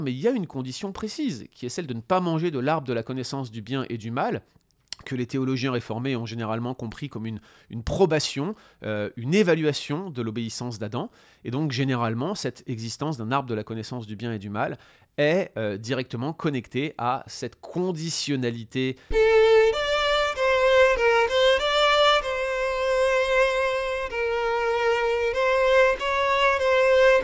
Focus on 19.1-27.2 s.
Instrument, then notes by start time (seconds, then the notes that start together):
violin
19.12 A4
19.72 D5
20.35 C5
20.96 A#4
21.28 C5
21.59 D5
22.22 C5
24.09 A#4
25.33 C5
25.99 C#5
26.59 C5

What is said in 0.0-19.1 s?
mais il y a une condition précise, qui est celle de ne pas manger de l'arbre de la connaissance du bien et du mal, que les théologiens réformés ont généralement compris comme une, probation, euh, une évaluation de l'obéissance d'Adam. Et donc généralement, cette existence d'un arbre de la connaissance du bien et du mal est euh, directement connectée à cette conditionnalité